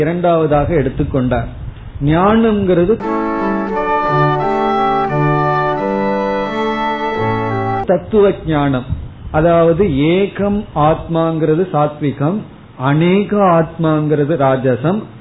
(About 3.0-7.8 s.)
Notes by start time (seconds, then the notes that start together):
3.00 A3 C#4 E4 A4
3.37 G3
3.67 F#3 D4 A4
3.75 D5
4.07 D3 F#4
4.38 A3 G4 E5
4.74 C#4
5.08 D3 D4 F#4 D5
5.76 G3 B4 E5
6.46 A3 A4
7.16 A2 C#4
7.50 G4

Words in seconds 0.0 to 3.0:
இரண்டாவதாக எடுத்துக்கொண்டார். ஞானம்ங்கிறது